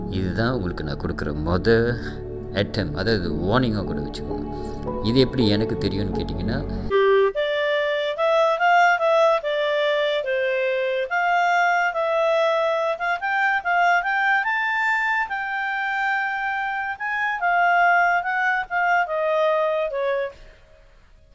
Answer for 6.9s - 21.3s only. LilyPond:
\new Staff \with { instrumentName = "clarinet" } { \time 4/4 \tempo 4 = 143 g'4 d''2 e''4 | f''4 e''4 d''2 | c''2 f''2 | e''2~ e''8 f''8 g''4 |
f''4 g''4 a''2 | g''1 | gis''4 f''2 fis''4 | f''4 dis''2 cis''4 | }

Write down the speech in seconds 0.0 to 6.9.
இதுதான் உங்களுக்கு நான் கொடுக்குற மொதல் அட்டம் அதாவது வார்னிங்காக கூட வச்சுக்கோங்க. இது எப்படி எனக்கு தெரியும்னு கேட்டிங்கன்னா